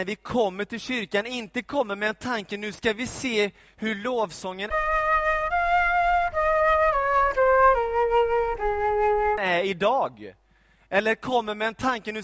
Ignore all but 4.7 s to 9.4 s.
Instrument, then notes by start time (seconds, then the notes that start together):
flute
4.70 D#5
5.50 F5
6.32 D#5
6.92 C#5
7.35 C5
7.74 A#4
8.58 G#4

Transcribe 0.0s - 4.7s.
vi kommer till kyrkan, inte kommer med en tanke, nu ska vi se hur lovsången